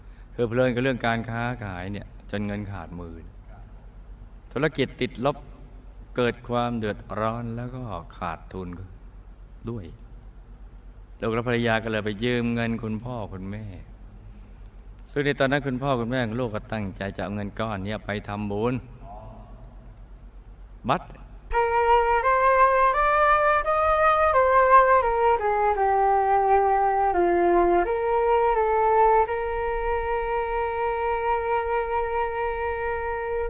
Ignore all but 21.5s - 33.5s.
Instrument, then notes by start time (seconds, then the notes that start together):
flute
21.52 A#4
22.22 C5
22.93 D5
23.64 D#5
24.33 C5
25.02 A#4
25.39 G#4
25.75 G4
27.13 F4
27.85 A#4
28.55 A4
29.26 A#4